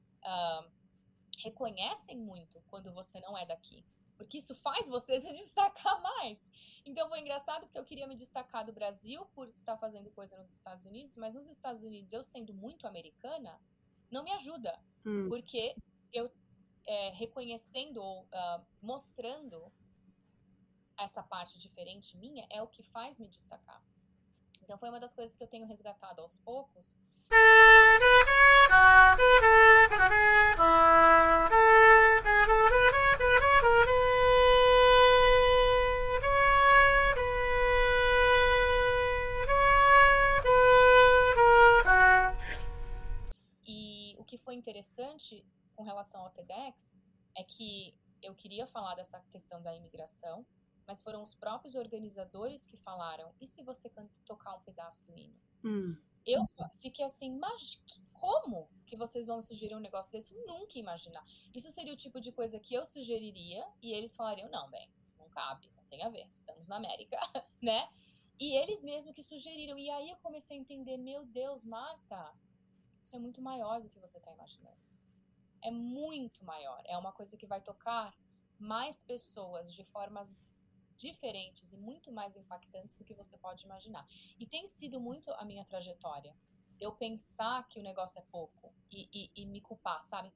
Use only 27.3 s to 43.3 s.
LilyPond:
\new Staff \with { instrumentName = "oboe" } { \time 4/4 \tempo 4 = 128 a'4. b'8 cis''4 fis'4 | b'8 a'4 gis'16 fis'16 gis'4 e'4~ | e'4 a'4. gis'8 a'8 b'8 | cis''8 b'8 cis''8 ais'8 b'2~ |
b'2. cis''4~ | cis''4 b'2.~ | b'2 cis''2 | b'2 ais'4 fis'4 | }